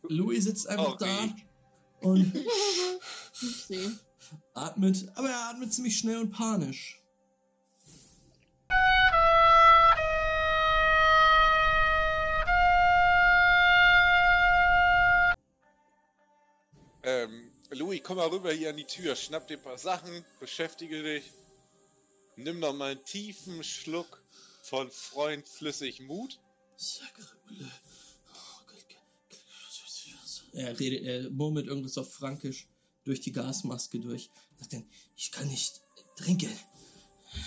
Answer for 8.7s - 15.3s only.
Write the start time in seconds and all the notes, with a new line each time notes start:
8.70 F#5
9.12 E5
9.95 D#5
12.46 F5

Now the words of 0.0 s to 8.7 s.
Louis sitzt einfach da und Upsi. atmet, aber er atmet ziemlich schnell und panisch.